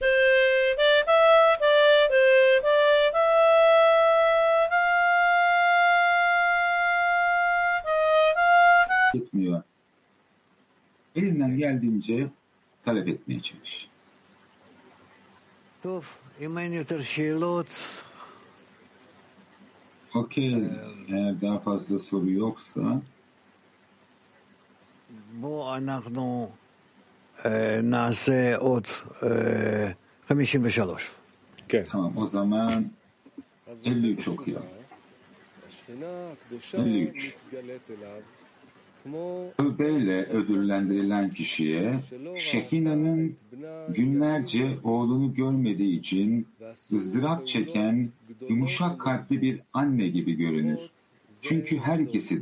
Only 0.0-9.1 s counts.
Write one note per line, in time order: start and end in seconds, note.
0.01 0.77 C5
0.77 1.03 D5
1.06 1.58 E5
1.59 2.09 D5
2.09 2.61 C5
2.62 3.13 D5
3.13 4.69 E5
4.69 7.82 F5
7.83 8.35 D#5
8.35 8.87 F5
8.87 9.13 F#5